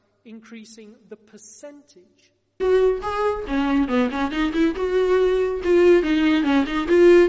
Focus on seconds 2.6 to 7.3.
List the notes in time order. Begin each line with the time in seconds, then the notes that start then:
2.60 F#4
3.02 G#4
3.47 C#4
3.88 B3
4.10 C#4
4.31 D#4
4.53 E4
4.75 F#4
5.64 F4
6.02 D#4
6.43 C#4
6.66 D#4
6.87 F4